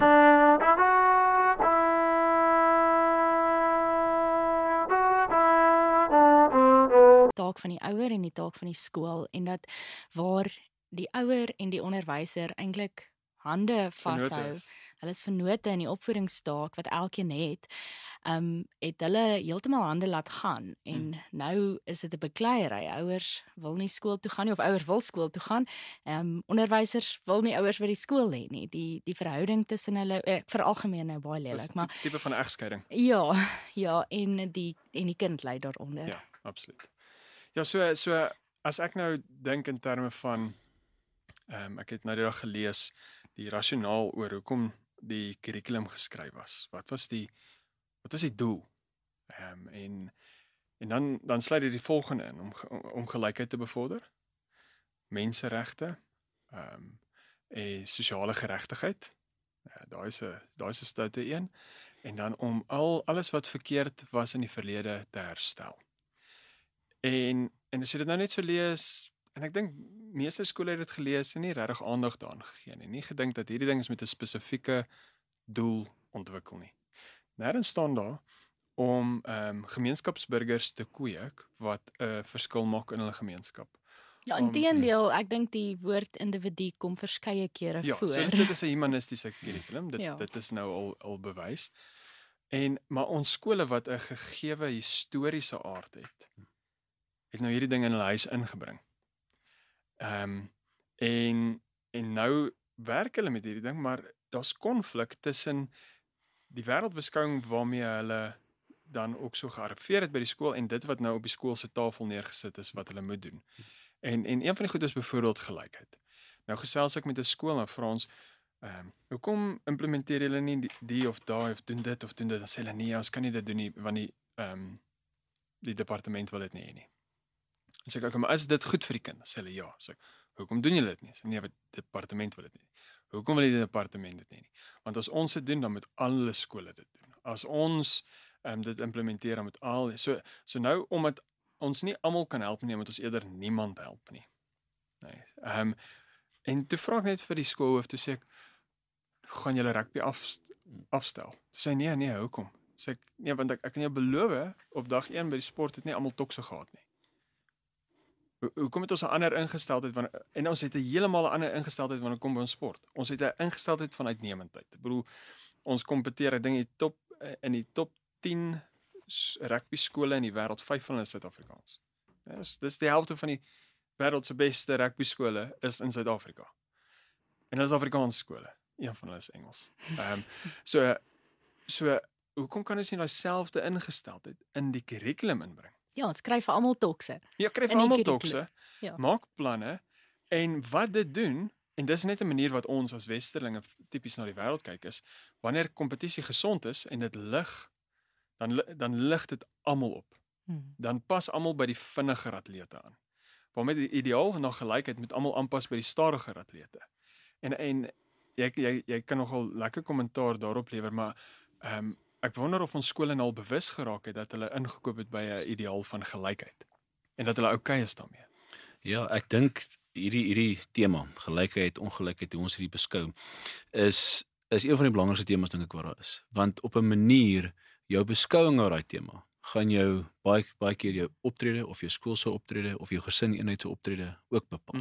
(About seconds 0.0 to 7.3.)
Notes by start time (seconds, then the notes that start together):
0.00 D4
0.60 E4
0.77 F#4
1.62 E4
4.89 F#4
5.30 E4
6.10 D4
6.51 C4
6.89 B3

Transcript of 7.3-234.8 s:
taak van die ouer en die taak van die skool en dat waar die ouer en die onderwyser eintlik hande vashou. Hulle is vennote in die opvoedingsstaak wat elkeen het. Um het hulle heeltemal hande laat gaan en hmm. nou is dit 'n bekleierery. Ouers wil nie skool toe gaan nie of ouers wil skool toe gaan. Um onderwysers wil nie ouers by die skool hê nie. Die die verhouding tussen hulle ek vir algemeen nou baie lelik, maar tipe van egskeiding. Ja, ja, en die en die kind lê daaronder. Ja, absoluut. Ja, so so as ek nou dink in terme van ehm um, ek het nou die dag gelees die rasionaal oor hoekom die kurrikulum geskryf was. Wat was die wat was die doel? Ehm um, en en dan dan sluit dit die volgende in om om gelykheid te bevorder. Menseregte, ehm um, en sosiale geregtigheid. Ja, daar is 'n daar is 'n stoute een en dan om al alles wat verkeerd was in die verlede te herstel. En en as jy dit nou net so lees, En ek dink meeste skole het dit gelees en nie regtig aandag daaraan gegee nie. Nie gedink dat hierdie ding is met 'n spesifieke doel ontwikkel nie. Nêrens staan daar om ehm um, gemeenskapsburgers te kweek wat 'n uh, verskil maak in hulle gemeenskap. Ja, inteendeel, ek dink die woord individu kom verskeie kere ja, voor. Ja, so dit is 'n humanistiese kurrikulum. Dit ja. dit is nou al al bewys. En maar ons skole wat 'n gegeewe historiese aard het, het nou hierdie ding in hulle huis ingebring. Ehm um, en en nou werk hulle met hierdie ding, maar daar's konflik tussen die wêreldbeskouing waarmee hulle dan ook so gearriveer het by die skool en dit wat nou op die skool se tafel neergesit is wat hulle moet doen. En en een van die goed is byvoorbeeld gelykheid. Nou gesels ek met 'n skool en vra ons ehm um, hoekom implementeer julle nie die, die of daai of doen dit of doen dit dan sê hulle nee, ons kan nie dit doen nie want die ehm um, die departement wil dit nie hê nie. En sê ek, maar is dit goed vir die kind? Sê hulle ja. Sê ek, hoekom doen julle dit nie? Sê nee, wat departement wil dit nie. Hoekom wil die departement dit nie? Want as ons dit doen, dan moet alle skole dit doen. As ons ehm um, dit implementeer met al so so nou omdat ons nie almal kan help nie, moet ons eerder niemand help nie. Nee. Ehm um, en toe vra ek net vir die skoolhoof toe sê ek gaan julle rugby af afstel. Sê nee, nee, hoekom? Sê ek nee, want ek ek kan jou beloof op dag 1 by die sport het nie almal tokse gehad nie. Hoekom het ons 'n ander ingesteldheid van en ons het 'n heeltemal 'n ander ingesteldheid wanneer kom by ons sport. Ons het 'n ingesteldheid van uitnemendheid. Ek bedoel ons kompeteer, ek dink die top in die top 10 s- rugby skole in die wêreld, 5 van hulle is Suid-Afrikaans. Dis dis die helfte van die wêreld se beste rugby skole is in Suid-Afrika. En hulle is Afrikaanse skole. Een van hulle is Engels. Ehm um, so so hoekom kan ons nie daai selfde ingesteldheid in die kurrikulum inbring? Ja, skryf vir almal tokse. Ja, kry In vir almal tokse. Ja. Maak planne en wat dit doen en dis net 'n manier wat ons as westerlinge tipies na die wêreld kyk is wanneer kompetisie gesond is en dit lig dan dan lig dit almal op. Hmm. Dan pas almal by die vinniger atlete aan. Waarmee die ideaal na gelykheid moet almal aanpas by die stadiger atlete. En en jy jy jy kan nogal lekker kommentaar daarop lewer, maar ehm um, ek wonder of ons skole nou al bewus geraak het dat hulle ingekoop het by 'n ideaal van gelykheid en dat hulle oukei is daarmee. Ja, ek dink hierdie hierdie tema, gelykheid, ongelykheid, hoe ons hierdie beskou, is is een van die belangrikste temas dink ek wat daar is. Want op 'n manier jou beskouing oor daai tema gaan jou baie baie keer jou optrede of jou skool se optrede of jou gesin eenheid se optrede ook bepaal.